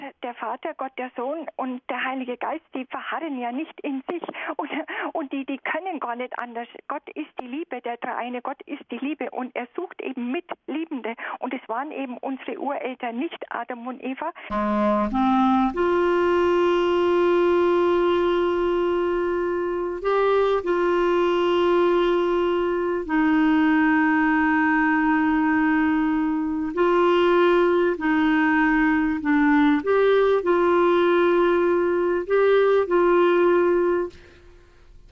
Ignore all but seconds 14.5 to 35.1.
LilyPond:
\new Staff \with { instrumentName = "clarinet" } { \time 4/4 \tempo 4 = 98 gis4 c'4 f'2~ | f'1~ | f'4 g'4 f'2~ | f'2 dis'2~ |
dis'1 | f'2 dis'2 | d'4 g'4 f'2~ | f'4 g'4 f'2 | }